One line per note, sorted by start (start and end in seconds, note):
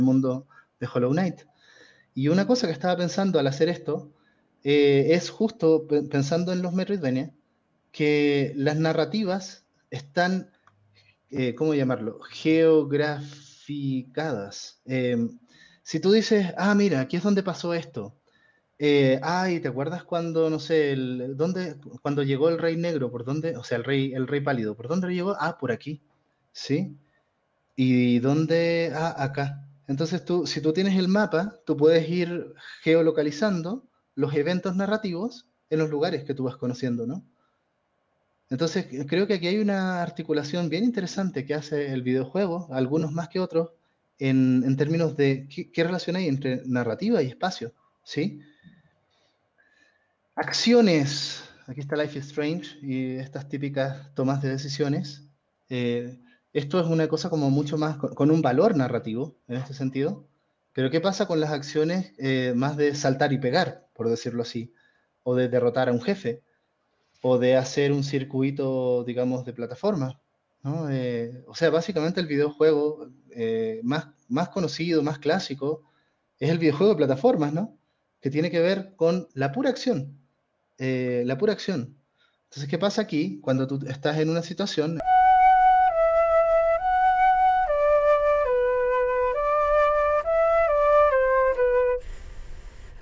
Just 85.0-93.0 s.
85.00 85.89 F#5
85.89 86.78 E5
86.78 87.66 F#5
87.67 88.44 D5
88.44 89.33 B4
89.34 90.22 D5
90.24 90.67 E5
90.67 91.10 D5
91.10 91.55 C5
91.55 92.00 B4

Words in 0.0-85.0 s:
mundo de Hollow Knight. Y una cosa que estaba pensando al hacer esto eh, es justo pensando en los Metroidvania, que las narrativas están, eh, ¿cómo llamarlo?, geograficadas. Eh, si tú dices, ah, mira, aquí es donde pasó esto, eh, ay, ¿te acuerdas cuando, no sé, el, ¿dónde, cuando llegó el rey negro? ¿Por dónde? O sea, el rey, el rey pálido. ¿Por dónde llegó? Ah, por aquí. ¿Sí? ¿Y dónde? Ah, acá. Entonces tú, si tú tienes el mapa, tú puedes ir geolocalizando los eventos narrativos en los lugares que tú vas conociendo, ¿no? Entonces creo que aquí hay una articulación bien interesante que hace el videojuego, algunos más que otros, en, en términos de qué, qué relación hay entre narrativa y espacio, ¿sí? Acciones. Aquí está Life is Strange y estas típicas tomas de decisiones. Eh, esto es una cosa como mucho más, con, un valor narrativo en este sentido. Pero ¿qué pasa con las acciones eh, más de saltar y pegar, por decirlo así? O de derrotar a un jefe, o de hacer un circuito, digamos, de plataforma. Eh, o sea, básicamente el videojuego más, más conocido, más clásico, es el videojuego de plataformas, ¿no? Que tiene que ver con la pura acción. Eh, la pura acción. Entonces, ¿qué pasa aquí? Cuando tú estás en una situación,